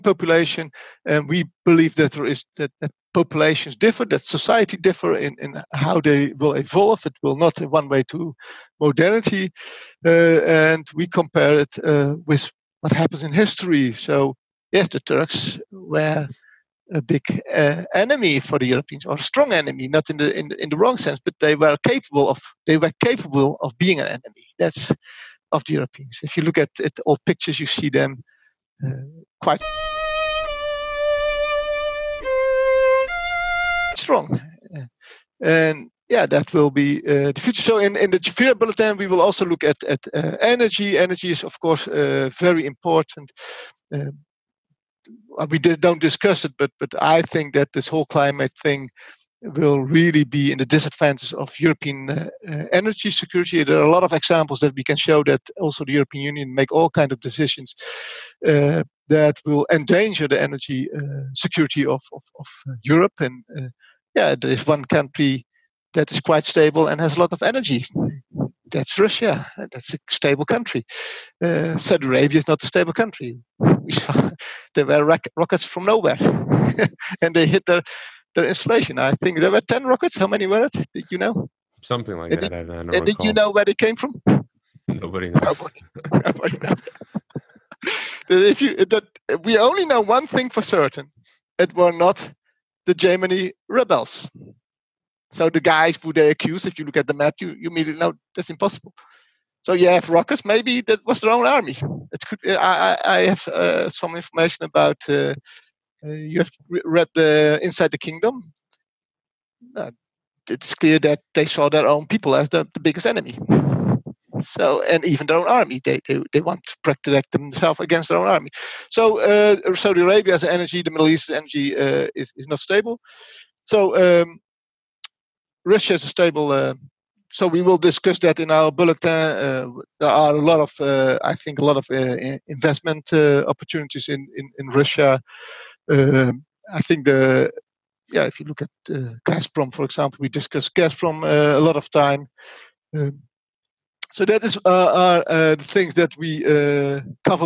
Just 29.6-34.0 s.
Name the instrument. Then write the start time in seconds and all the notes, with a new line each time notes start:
violin
29.60 D#5
30.47 D5
32.23 C5
33.07 F5